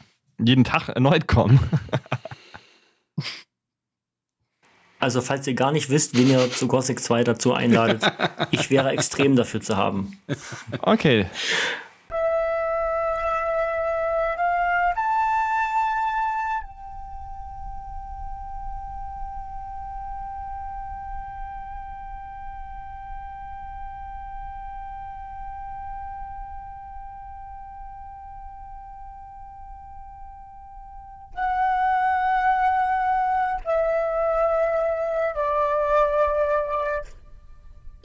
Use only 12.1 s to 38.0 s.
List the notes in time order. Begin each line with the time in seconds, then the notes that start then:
12.10 E5
14.36 F5
14.96 A5
16.62 G5
31.34 F#5
33.64 E5
35.34 D5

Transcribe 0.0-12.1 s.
jeden Tag erneut kommen. Also, falls ihr gar nicht wisst, wen ihr zu Gothic 2 dazu einladet, ich wäre extrem dafür zu haben. Okay.